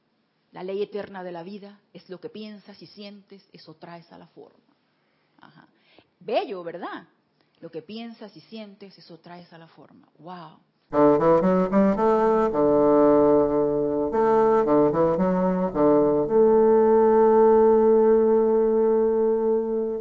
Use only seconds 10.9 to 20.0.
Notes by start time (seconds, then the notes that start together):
10.92 D3
11.18 E3
11.41 F#3
11.71 G3
11.95 A3
12.52 D3
14.11 A3
14.64 D3
14.92 E3
15.17 F#3
15.73 D3
16.26 A3